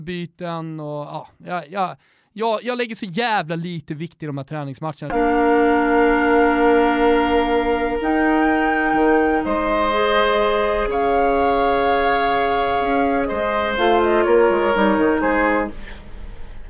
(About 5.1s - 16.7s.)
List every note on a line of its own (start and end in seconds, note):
5.10 7.99 A#3
5.10 7.99 D4
5.10 9.44 A#4
5.10 7.98 F5
8.01 8.93 D#4
8.01 9.91 D#4
8.01 9.44 G5
8.93 9.41 D#3
9.44 10.87 G#3
9.44 10.88 C5
9.44 10.88 D#5
9.91 13.75 G#4
10.87 12.79 C#3
10.87 13.28 C#5
10.87 13.24 F5
12.80 13.28 C#4
13.24 14.24 C5
13.24 13.72 D#5
13.31 13.77 G#3
13.77 14.25 A3
13.77 14.73 F4
13.77 14.01 F5
14.02 14.23 D#5
14.23 14.49 A#3
14.23 15.21 A#4
14.23 15.19 C#5
14.49 14.73 G#3
14.73 14.97 G3
14.73 15.69 D#4
14.97 15.21 D#3
15.20 15.70 G#3
15.20 15.69 G#4
15.20 15.68 C5